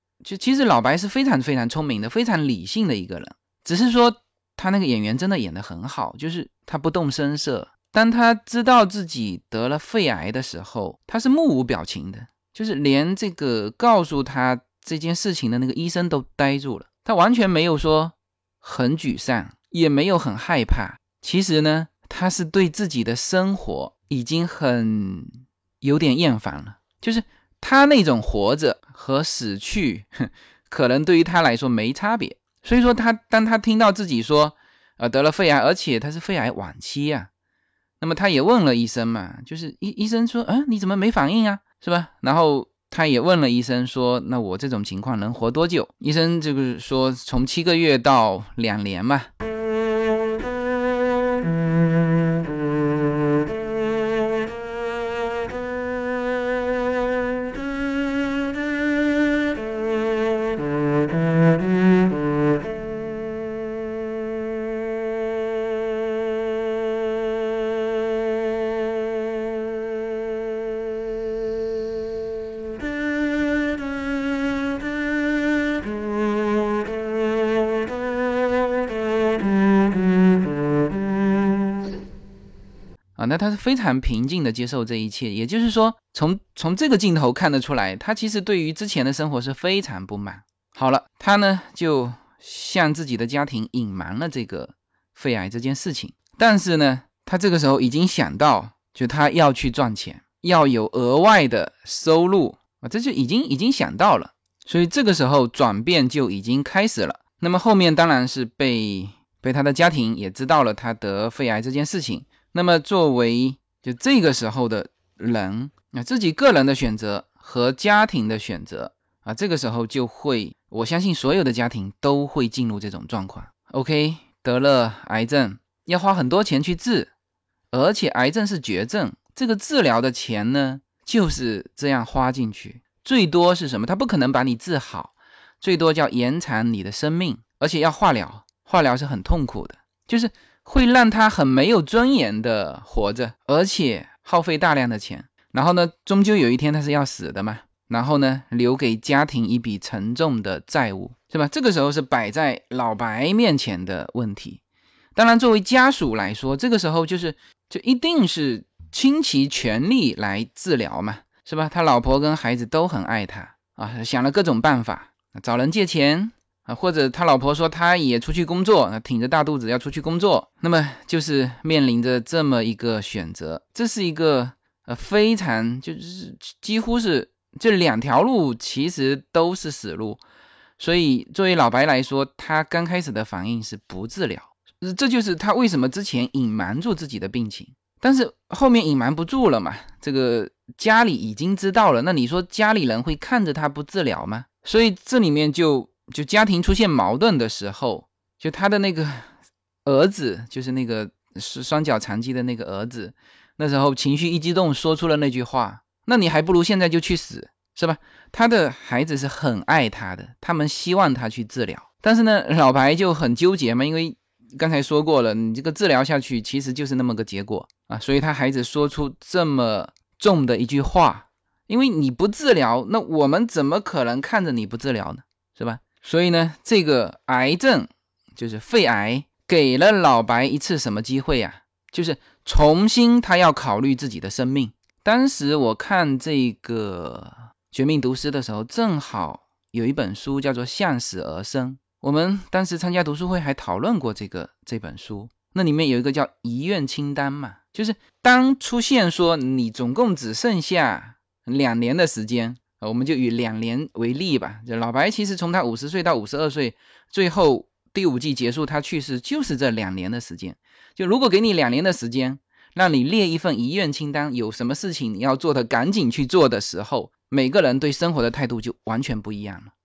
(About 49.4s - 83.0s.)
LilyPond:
\new Staff \with { instrumentName = "cello" } { \time 4/4 \tempo 4 = 59 a4 b4 e4 d4 | a4 ais4 b2 | cis'4 d'4 a4 d8 e8 | fis8 d8 a2.~ |
a1~ | a2. d'4 | cis'4 d'4 gis4 a4 | b4 a8 g8 fis8 d8 g4 | }